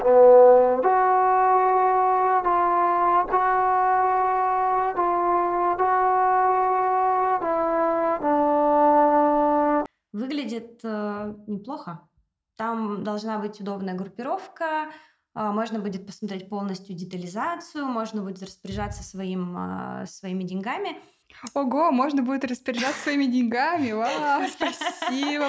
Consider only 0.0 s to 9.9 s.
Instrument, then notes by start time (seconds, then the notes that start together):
trombone
0.00 B3
0.82 F#4
2.43 F4
3.31 F#4
4.95 F4
5.78 F#4
7.41 E4
8.21 D4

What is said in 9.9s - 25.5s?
выглядит неплохо. Там должна быть удобная группировка, можно будет посмотреть полностью детализацию, можно будет распоряжаться своим, а, своими деньгами. Ого, можно будет распоряжаться своими деньгами. Вау, спасибо